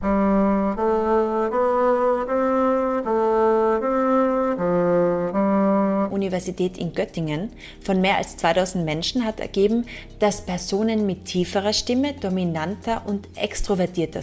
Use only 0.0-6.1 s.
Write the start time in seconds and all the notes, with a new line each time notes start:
0.02 G3
0.76 A3
1.50 B3
2.26 C4
3.04 A3
3.80 C4
4.57 F3
5.32 G3